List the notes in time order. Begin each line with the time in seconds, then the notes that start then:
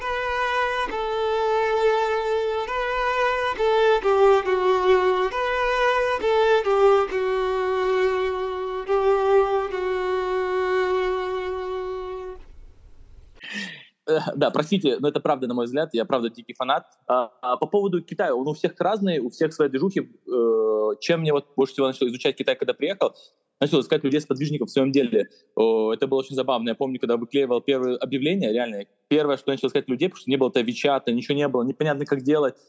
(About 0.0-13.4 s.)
0.00 B4
0.90 A4
2.67 B4
3.57 A4
4.02 G4
4.45 F#4
5.31 B4
6.21 A4
6.64 G4
7.11 F#4
8.86 G4
9.71 F#4